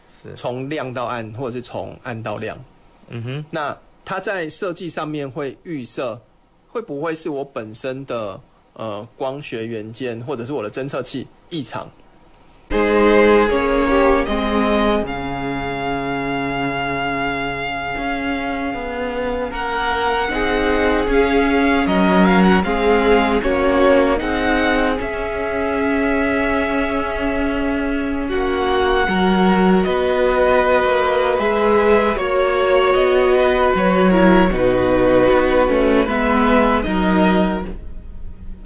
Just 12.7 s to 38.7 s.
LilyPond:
<<
  \new Staff \with { instrumentName = "violin" } { \time 4/4 \tempo 4 = 77 c''4 cis''4 dis''4 f''4~ | f''1~ | f''8. fis''2 f''4 dis''16~ | dis''16 f''16 fis''16 f''4 cis''4 fis''4 e''16~ |
e''1 | fis''2 dis''2 | e''4 cis''4 dis''4 cis''4 | b'2 e''4 dis''4 | }
  \new Staff \with { instrumentName = "violin" } { \time 4/4 gis'4. g'8 gis'2~ | gis'1~ | gis'8. ais'4 gis'2 ais'16~ | ais'8. gis'4 fis'4 gis'4~ gis'16~ |
gis'1 | fis'4 ais'4 b'2~ | b'4 cis''4. b'4 ais'8 | fis'2 b'4 ais'4 | }
  \new Staff \with { instrumentName = "viola" } { \time 4/4 dis'4 cis'4 c'4 cis'4~ | cis'1~ | cis'4.~ cis'16 dis'4 cis'4~ cis'16~ | cis'8. c'4 cis'4 dis'4 cis'16~ |
cis'1~ | cis'4 fis'2. | gis'4 fis'2~ fis'8 e'8 | dis'4. cis'8 b4 dis'4 | }
  \new Staff \with { instrumentName = "cello" } { \time 4/4 gis4 ais4 gis4 cis4~ | cis2~ cis8. cis'4 b16~ | b8. ais4 c'4 cis'4 fis16~ | fis8. gis4 ais4 c'4 cis'16~ |
cis'1 | ais4 fis4 b4~ b16 ais8. | gis4 ais4 b4 fis4 | b,4 b8 a8 gis4 fis4 | }
>>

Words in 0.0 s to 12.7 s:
是从亮到暗，或者是从暗到亮。嗯哼，那它在设计上面会预设，会不会是我本身的呃光学元件，或者是我的侦测器异常？